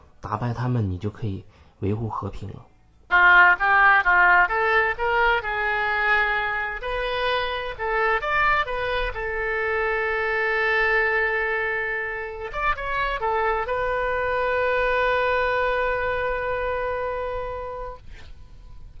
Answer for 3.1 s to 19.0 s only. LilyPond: \new Staff \with { instrumentName = "oboe" } { \time 4/4 \tempo 4 = 129 f'4 g'4 f'4 a'4 | ais'4 gis'2. | b'2 a'4 d''4 | b'4 a'2.~ |
a'1~ | a'16 d''8 cis''4 a'4 b'4~ b'16~ | b'1~ | b'1 | }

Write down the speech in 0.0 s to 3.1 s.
打败他们，你就可以维护和平了，